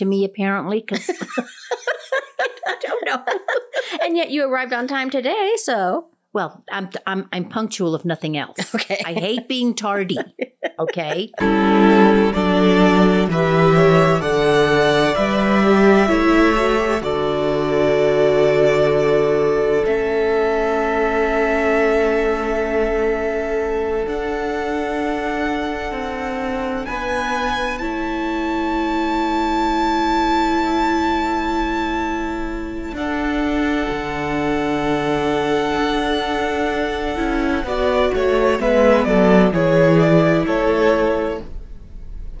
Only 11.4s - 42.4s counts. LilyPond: <<
  \new Staff \with { instrumentName = "violin" } { \time 4/4 \tempo 4 = 64 a'4 d''4 e''4 fis''4 | e''2 d''2~ | d''4 e''2.~ | e''4. fis''2~ fis''8~ |
fis''8 gis''4 a''2~ a''8~ | a''2. fis''4~ | fis''1~ | fis''4 e''8 d''8 cis''8 d''8 cis''4 | }
  \new Staff \with { instrumentName = "violin" } { \time 4/4 e'4 a'4 b'8 cis''8 d''4~ | d''4 cis''4 a'2~ | a'1~ | a'1~ |
a'8 b'4 cis''2~ cis''8~ | cis''2. a'4~ | a'1 | d''8 cis''8 b'8 a'8 gis'4 a'4 | }
  \new Staff \with { instrumentName = "viola" } { \time 4/4 cis'4 d'4 g'4 a'4 | b'8 g'8 e'8 fis'16 g'16 fis'2~ | fis'4 cis'2.~ | cis'4. d'2~ d'8~ |
d'4. e'2~ e'8~ | e'2. d'4~ | d'2.~ d'8 e'8 | fis'4 b4 e'2 | }
  \new Staff \with { instrumentName = "cello" } { \time 4/4 g4 fis4 e4 d4 | g4 a4 d2~ | d4 a2.~ | a4. d'2 c'8~ |
c'8 b4 a2~ a8~ | a2. d'4 | d2 d'4. cis'8 | b8 a8 gis8 fis8 e4 a4 | }
>>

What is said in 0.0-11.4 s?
me apparently because I don't know. and yet you arrived on time today, so Well, I'm I'm I'm punctual if nothing else. okay. I hate being tardy. Okay,